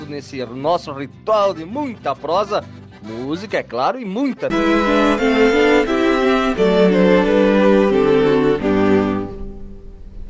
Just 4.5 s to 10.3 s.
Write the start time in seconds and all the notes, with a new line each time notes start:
4.50 G#3 E4 B4 E5
4.85 D4
5.17 A3 C4 A4 F5
5.50 B3 D4
5.86 C4 E4 G4 E5
6.22 C4
6.56 F#3 A3 A4 D5
6.89 D4 C5
7.24 G3 B4
7.58 G4
7.87 D3 C4 A4
8.25 F#4
8.59 G2 B3 D4 G4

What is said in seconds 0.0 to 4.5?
nesse nosso ritual de muita prosa, música, é claro, e muita